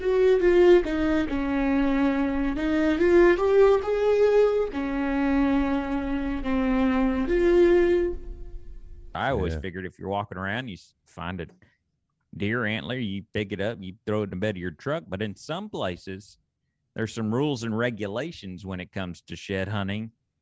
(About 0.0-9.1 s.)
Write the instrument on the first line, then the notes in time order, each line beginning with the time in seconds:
viola
0.00 F#4
0.40 F4
0.84 D#4
1.28 C#4
2.56 D#4
2.98 F4
3.37 G4
3.82 G#4
4.72 C#4
6.43 C4
7.27 F4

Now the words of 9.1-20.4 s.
i always Yeah. figured if you're walking around you find a deer antler you pick it up you throw it in the bed of your truck but in some places there's some rules and regulations when it comes to shed hunting